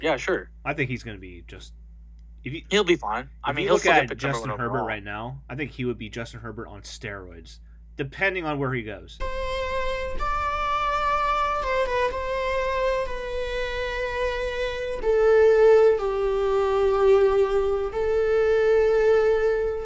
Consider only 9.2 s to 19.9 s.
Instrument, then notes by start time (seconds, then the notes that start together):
viola
9.20 C5
10.19 D5
11.63 C5
11.86 B4
12.10 C5
13.06 B4
15.02 A4
15.98 G4
17.92 A4